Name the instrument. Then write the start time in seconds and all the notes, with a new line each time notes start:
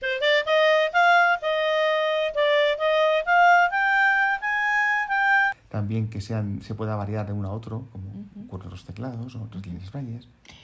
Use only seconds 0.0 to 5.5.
clarinet
0.01 C5
0.21 D5
0.45 D#5
0.93 F5
1.41 D#5
2.34 D5
2.78 D#5
3.25 F5
3.70 G5
4.40 G#5
5.08 G5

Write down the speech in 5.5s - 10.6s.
también que sean se pueda variar de uno a otro, como Ujú. ocurre con los teclados o otras líneas brailles.